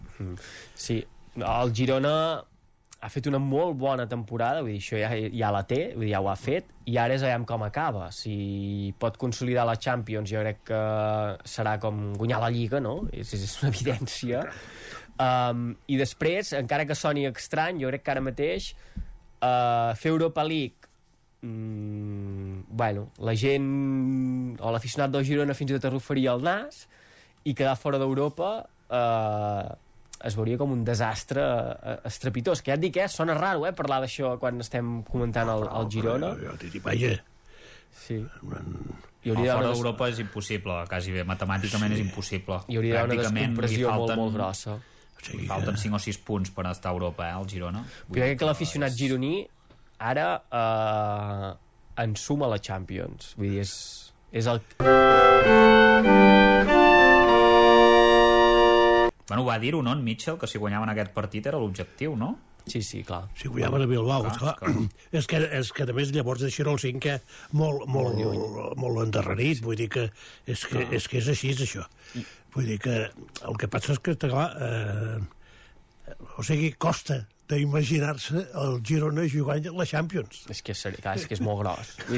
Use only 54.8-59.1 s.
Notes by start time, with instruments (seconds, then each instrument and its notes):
54.80 double bass C4, saxophone G4, clarinet C5, oboe E5
55.12 double bass B3
55.44 double bass A3, saxophone A4, oboe F#5
56.02 double bass G3, saxophone D4, clarinet B4, oboe G5
56.65 double bass D4, saxophone F4, clarinet D5, oboe A5
56.96 double bass C4
57.26 double bass A#3, oboe A#5